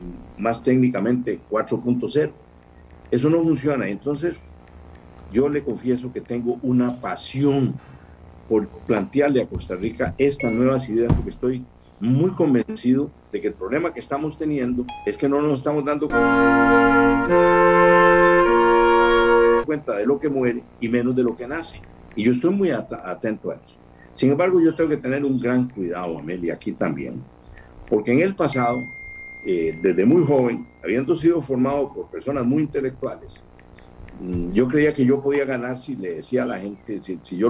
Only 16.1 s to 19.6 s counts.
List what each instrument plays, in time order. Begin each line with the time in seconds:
16.10 bassoon A#2, clarinet C#4, oboe F4, flute A#4
17.26 bassoon F3, clarinet F4, oboe A4, flute C5
18.44 bassoon A#3, oboe A#4, flute C#5